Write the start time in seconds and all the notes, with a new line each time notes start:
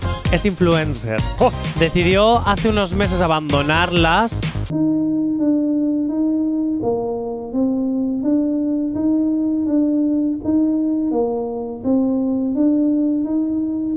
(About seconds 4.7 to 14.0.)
4.70 D#4
5.38 D4
6.08 D#4
6.82 A#3
7.52 C4
8.23 D4
8.94 D#4
9.66 D4
10.43 D#4
11.11 A#3
11.84 C4
12.54 D4
13.24 D#4